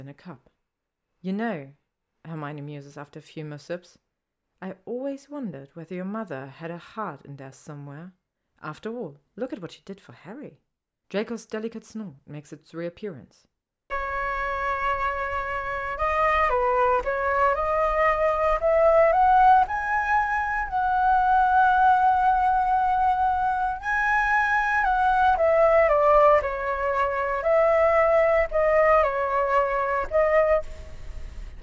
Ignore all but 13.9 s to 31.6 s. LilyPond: \new Staff \with { instrumentName = "flute" } { \time 4/4 \tempo 4 = 115 cis''1 | dis''4 b'4 cis''4 dis''4~ | dis''4 e''4 fis''4 gis''4~ | gis''4 fis''2.~ |
fis''2. gis''4~ | gis''4 fis''4 e''4 d''4 | cis''2 e''2 | dis''4 cis''2 dis''4 | }